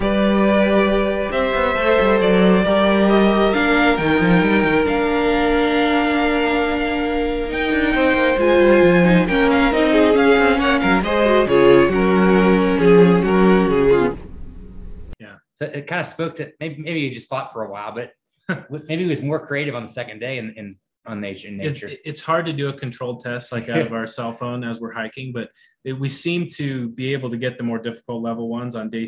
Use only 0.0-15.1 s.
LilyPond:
<<
  \new Staff \with { instrumentName = "violin" } { \time 4/4 \tempo 4 = 136 d''2. e''4~ | e''4 d''2 dis''4 | f''4 g''2 f''4~ | f''1~ |
f''4 g''2 gis''4~ | gis''4 g''8 f''8 dis''4 f''4 | fis''8 f''8 dis''4 cis''4 ais'4~ | ais'4 gis'4 ais'4 gis'4 | }
  \new Staff \with { instrumentName = "violin" } { \time 4/4 b'2. c''4~ | c''2 ais'2~ | ais'1~ | ais'1~ |
ais'2 c''2~ | c''4 ais'4. gis'4. | cis''8 ais'8 c''4 gis'4 fis'4~ | fis'4 gis'4 fis'4. f'8 | }
  \new Staff \with { instrumentName = "viola" } { \time 4/4 g'1 | a'2 g'2 | d'4 dis'2 d'4~ | d'1~ |
d'4 dis'2 f'4~ | f'8 dis'8 cis'4 dis'4 cis'4~ | cis'4 gis'8 fis'8 f'4 cis'4~ | cis'2.~ cis'8. b16 | }
  \new Staff \with { instrumentName = "cello" } { \time 4/4 g2. c'8 b8 | a8 g8 fis4 g2 | ais4 dis8 f8 g8 dis8 ais4~ | ais1~ |
ais4 dis'8 d'8 c'8 ais8 gis8 g8 | f4 ais4 c'4 cis'8 c'8 | ais8 fis8 gis4 cis4 fis4~ | fis4 f4 fis4 cis4 | }
>>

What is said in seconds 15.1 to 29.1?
Yeah. So it kind of spoke to maybe, maybe he just thought for a while, but maybe he was more creative on the second day and, and on nature. nature. It, it's hard to do a controlled test like out of our cell phone as we're hiking, but it, we seem to be able to get the more difficult level ones on day